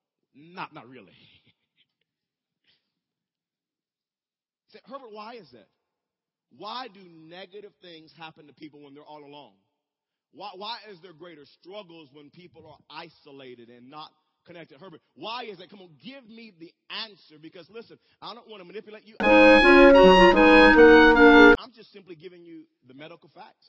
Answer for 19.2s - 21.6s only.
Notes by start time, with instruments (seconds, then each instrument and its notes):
19.20 bassoon G#3, clarinet D#4, horn C5, oboe G#5
19.61 bassoon C#4, clarinet F4, horn C#5
19.94 clarinet F#4, oboe A#5
20.03 bassoon F#3
20.17 clarinet F4
20.31 bassoon G#3, clarinet D#4, horn B4, oboe G#5
20.74 bassoon A#3, horn A#4, oboe F#5
21.14 clarinet D4, oboe F5
21.35 horn G#4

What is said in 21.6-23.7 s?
I'm just simply giving you the medical facts.